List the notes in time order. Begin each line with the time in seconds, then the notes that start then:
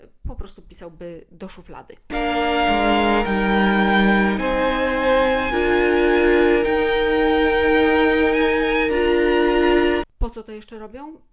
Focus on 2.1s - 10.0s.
2.10 A#3 D4 A#4 F5
2.68 G#3
3.25 G3 D#4 G5
4.37 C4 C5 G#5
5.51 D4 F4 A#4
6.63 D#4 G5
8.33 G#5
8.89 D4 F4 A#5